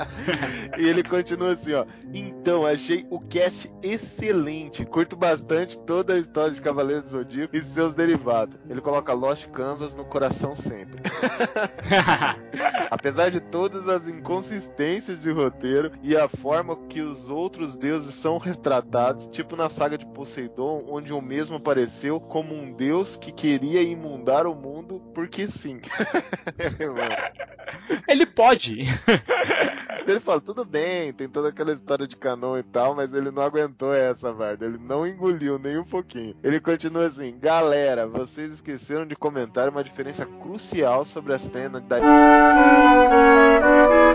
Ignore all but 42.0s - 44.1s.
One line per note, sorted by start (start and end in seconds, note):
42.00 43.06 D4
42.00 42.54 D4
42.00 42.54 A4
42.00 43.34 F#5
42.54 42.81 C#4
42.54 43.09 B4
42.82 43.09 B3
43.06 43.60 A#3
43.06 43.60 C#4
43.06 43.60 C#5
43.34 43.60 E5
43.60 44.14 B3
43.60 43.87 D4
43.60 43.87 F#4
43.60 44.14 D5
43.88 44.14 E4
43.88 44.14 G#4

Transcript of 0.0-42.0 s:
e ele continua assim, ó. Então, achei o cast excelente. Curto bastante toda a história de Cavaleiros do Zodíaco e seus derivados. Ele coloca Lost Canvas no coração sempre. Apesar de todas as inconsistências de roteiro e a forma que os outros deuses são retratados, tipo na saga de Poseidon, onde o mesmo apareceu como um deus que queria imundar o mundo porque sim. Ele pode. ele fala, tudo bem, tem toda aquela história de canon e tal, mas ele não aguentou essa, Varda. Ele não engoliu nem um pouquinho. Ele continua assim, galera, vocês esqueceram de comentar uma diferença crucial sobre a cena da